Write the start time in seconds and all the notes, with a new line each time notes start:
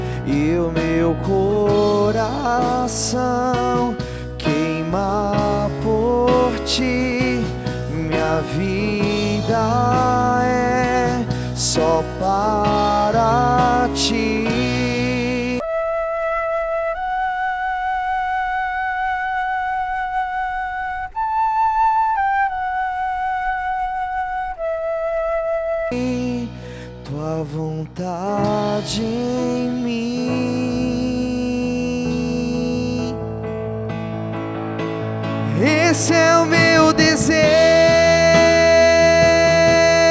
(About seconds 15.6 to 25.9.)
15.60 E5
16.94 F#5
21.14 A5
22.15 G5
22.48 F#5
24.56 E5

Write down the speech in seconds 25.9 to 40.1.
tua vontade Esse é o meu desejo,